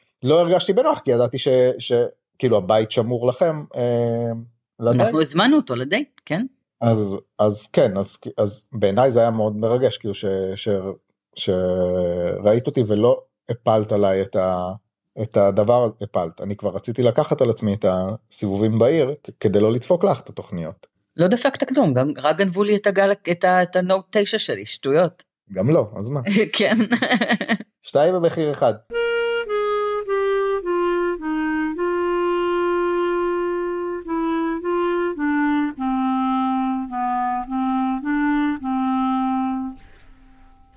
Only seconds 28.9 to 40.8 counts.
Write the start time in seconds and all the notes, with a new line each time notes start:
28.90 A#4
29.46 G#4
30.05 G4
30.62 F4
31.18 D#4
31.74 F4
34.05 E4
34.60 F4
35.15 D4
35.77 C4
36.88 B3
37.46 C4
38.01 D4
38.60 C4